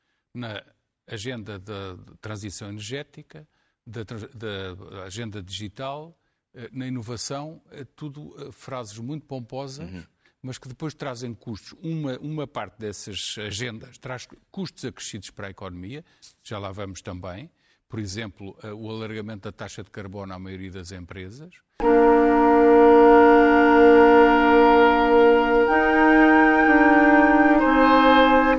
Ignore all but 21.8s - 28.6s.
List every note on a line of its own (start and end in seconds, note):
21.80 25.67 A#3
21.80 25.68 D4
21.80 27.59 A#4
21.80 25.66 F5
25.66 28.58 D#4
25.66 26.65 D#4
25.66 27.59 G5
26.66 27.62 D4
27.59 28.58 C4
27.59 28.55 C5
27.59 28.57 G#5